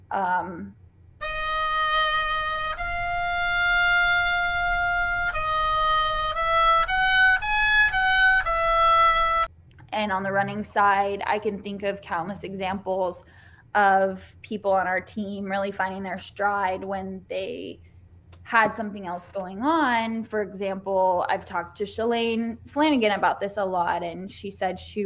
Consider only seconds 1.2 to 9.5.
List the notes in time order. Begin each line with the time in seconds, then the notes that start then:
1.21 D#5
2.77 F5
5.33 D#5
6.34 E5
6.87 F#5
7.41 G#5
7.92 F#5
8.44 E5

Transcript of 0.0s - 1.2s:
Um,